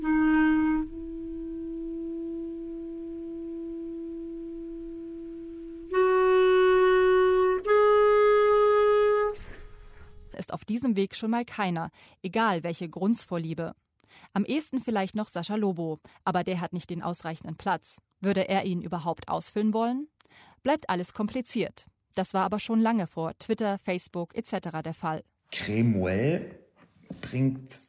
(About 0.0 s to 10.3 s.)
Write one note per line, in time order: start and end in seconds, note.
0.00 0.83 D#4
0.83 5.90 E4
5.90 7.59 F#4
7.64 9.33 G#4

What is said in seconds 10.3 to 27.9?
ist auf diesem Weg schon mal keiner, egal welche Grundsvorliebe. Am ehesten vielleicht noch Sascha Lobo, aber der hat nicht den ausreichenden Platz. Würde er ihn überhaupt ausfüllen wollen? Bleibt alles kompliziert. Das war aber schon lange vor Twitter, Facebook etc. der Fall. Cremuel bringt